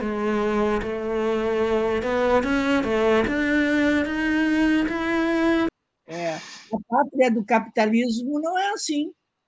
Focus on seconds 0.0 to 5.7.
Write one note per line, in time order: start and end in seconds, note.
0.00 0.81 G#3
0.82 2.02 A3
2.02 2.43 B3
2.43 2.83 C#4
2.83 3.24 A3
3.27 4.05 D4
4.05 4.86 D#4
4.88 5.69 E4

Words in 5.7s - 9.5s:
É, a pátria do capitalismo não é assim.